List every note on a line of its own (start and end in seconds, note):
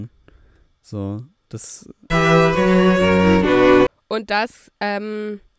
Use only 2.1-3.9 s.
2.10 2.54 E3
2.10 2.53 G4
2.10 2.99 B4
2.10 2.53 E5
2.53 3.00 F#3
2.53 3.20 F#4
2.53 3.45 C#5
2.99 3.45 F#2
2.99 3.43 A#4
3.23 3.41 E4
3.41 3.87 B2
3.41 3.85 D4
3.41 3.87 F#4
3.41 3.87 B4